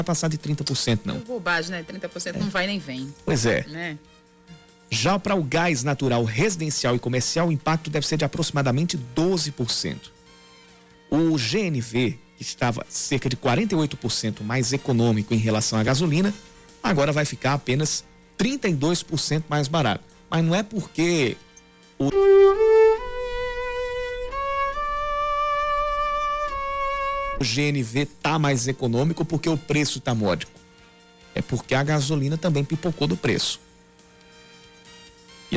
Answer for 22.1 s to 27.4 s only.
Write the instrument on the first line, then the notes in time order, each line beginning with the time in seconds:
viola
22.11 G4
22.55 A4
22.97 B4
24.31 C#5
24.73 D5
26.48 C#5